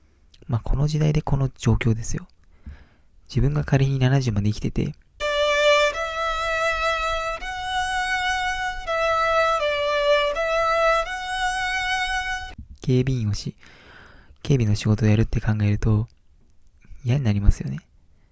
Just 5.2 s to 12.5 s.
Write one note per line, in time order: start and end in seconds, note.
5.20 5.92 D5
5.93 7.40 E5
7.40 8.86 F#5
8.86 9.59 E5
9.59 10.32 D5
10.35 11.05 E5
11.05 12.51 F#5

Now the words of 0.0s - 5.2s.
まあ、この時代でこの状況ですよ。自分が仮に70まで生きてて、